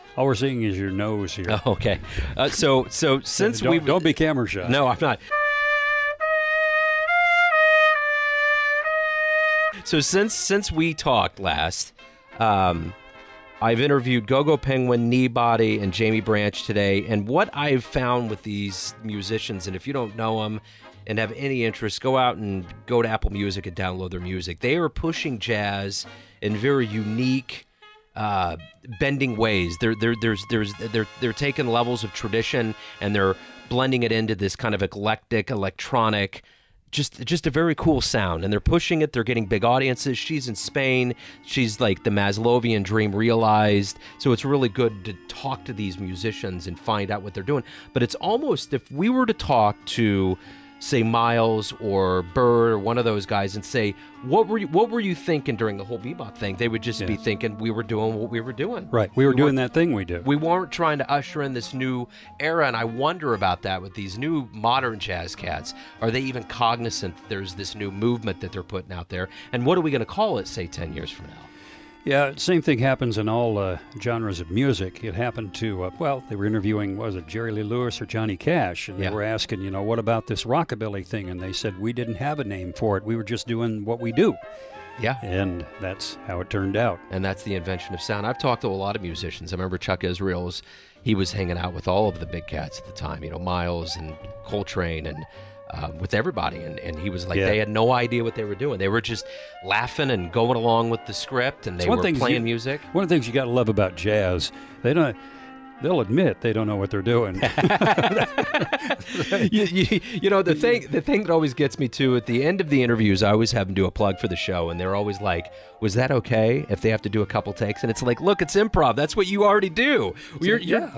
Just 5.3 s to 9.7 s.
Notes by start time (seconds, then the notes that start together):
5.30 D5
6.19 D#5
7.06 F5
7.51 D#5
7.94 D5
8.83 D#5